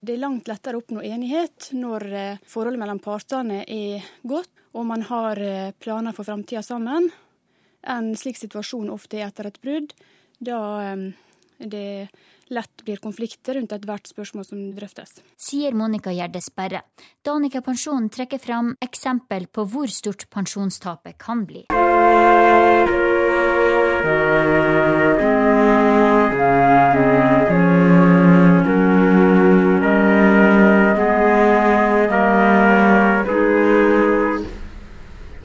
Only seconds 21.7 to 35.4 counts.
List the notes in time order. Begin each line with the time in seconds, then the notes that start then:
21.70 A3 F4 C5 F5
22.85 A#3 A#4 C#5
24.03 D#3 F#4 D#5
25.17 G#3 C4 G#4
26.31 C#3 C#4 F5
26.90 C4 D#5
27.48 F3 C#4 C#5
28.65 F#3 F#4 A#4
29.80 G3 A#4 D#5
30.93 G#3 B3 G#4
32.07 G3 A#3 A#4
32.68 C#5
33.24 G#3 D#4 G#4 B4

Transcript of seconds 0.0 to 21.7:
Det er langt lettere å oppnå enighet når eh, forholdet mellom partene er godt, og man har eh, planer for framtida sammen, enn slik situasjonen ofte er etter et brudd. Da eh, det lett blir konflikter rundt ethvert spørsmål som drøftes. Sier Monica Gjerde Sperre. Danica Pensjon trekker fram eksempel på hvor stort pensjonstapet kan bli.